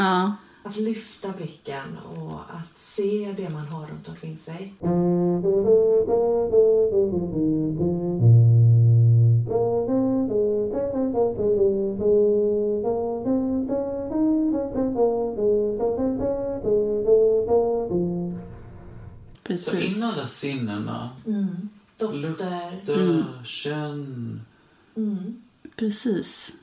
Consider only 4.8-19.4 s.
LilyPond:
\new Staff \with { instrumentName = "tuba" } { \time 4/4 \tempo 4 = 142 f4. g8 a4 ais4 | a4 g8 f8 dis4 f4 | ais,2. ais4 | c'4 gis4 cis'8 c'8 ais8 gis8 |
g4 gis2 ais4 | c'4 cis'4 dis'4 cis'8 c'8 | ais4 gis4 ais8 c'8 cis'4 | gis4 a4 ais4 f4 | }